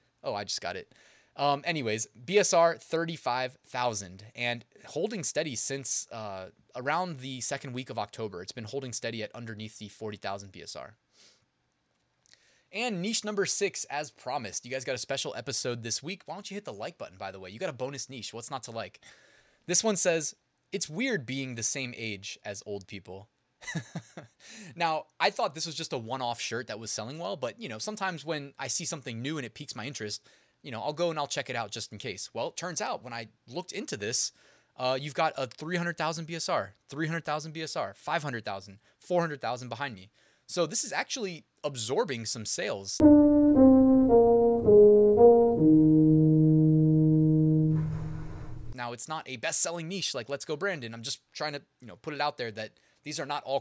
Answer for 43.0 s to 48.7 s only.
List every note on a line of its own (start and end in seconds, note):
43.00 43.54 D4
43.55 44.09 C4
44.09 44.63 A#3
44.64 45.16 G#3
45.16 45.56 A#3
45.56 47.72 D#3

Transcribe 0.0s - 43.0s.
oh, I just got it. Um, anyways, BSR 35,000 and holding steady since uh, around the second week of October. It's been holding steady at underneath the 40,000 BSR. And niche number six, as promised. You guys got a special episode this week. Why don't you hit the like button, by the way? You got a bonus niche. What's not to like? This one says it's weird being the same age as old people. now, I thought this was just a one off shirt that was selling well, but you know, sometimes when I see something new and it piques my interest, you know, I'll go and I'll check it out just in case. Well, it turns out when I looked into this, uh, you've got a 300,000 BSR, 300,000 BSR, 500,000, 400,000 behind me. So this is actually absorbing some sales.